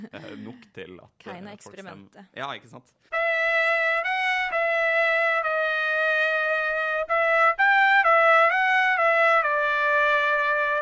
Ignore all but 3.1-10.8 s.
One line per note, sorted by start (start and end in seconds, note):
3.12 4.04 E5
4.04 4.51 F#5
4.51 5.43 E5
5.43 7.07 D#5
7.08 7.55 E5
7.58 8.04 G5
8.04 8.50 E5
8.50 8.97 F#5
8.97 9.42 E5
9.42 10.82 D5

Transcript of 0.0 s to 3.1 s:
eh, nok til at eh, Keine eksperimentet. Ja, ikke sant.